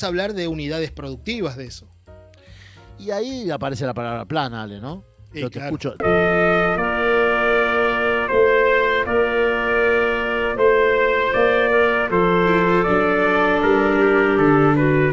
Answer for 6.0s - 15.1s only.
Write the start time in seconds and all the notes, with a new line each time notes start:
6.00 F3 F4 A4 D#5
6.76 A#3 A#4 D5
8.28 A3 C5
9.05 A#3 A#4 D5
10.55 A3 C5
11.33 A#3 D5
11.70 A#4
12.09 F3 A4 C5
12.46 E4
12.66 F4
12.83 F#3 D4 D5
13.62 G3 A#4
13.98 G4
14.37 D3 A4
14.76 F#4 B4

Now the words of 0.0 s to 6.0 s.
a hablar de unidades productivas de eso. Y ahí aparece la palabra plan, Ale, ¿no? Yo te, claro, escucho,